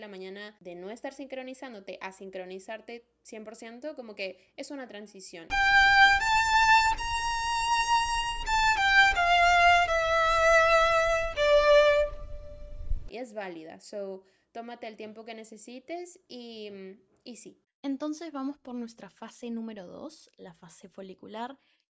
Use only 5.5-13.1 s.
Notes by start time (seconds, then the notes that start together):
5.50 G5
6.20 A5
6.98 A#5
8.46 A5
8.77 G5
9.15 F5
9.87 E5
11.36 D5